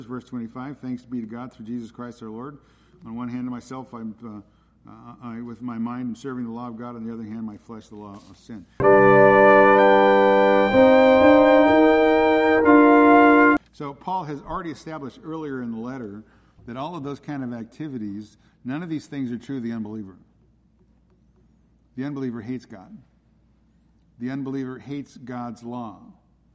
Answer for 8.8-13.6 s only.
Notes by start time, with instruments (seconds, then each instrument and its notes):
8.80 tuba G3, trombone D4, horn B4, trumpet D5
9.77 trumpet G5
10.70 tuba C4, trombone D#4, horn C5
11.20 tuba D4
11.66 tuba D#4, horn A#4
12.63 tuba D4, trombone F4, trumpet F5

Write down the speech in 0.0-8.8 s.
Verse 25, thanks be to God through Jesus Christ our Lord. On one hand, to myself, I'm, uh, uh, I, with my mind, I'm serving the law of God. On the other hand, my flesh, the law of sin.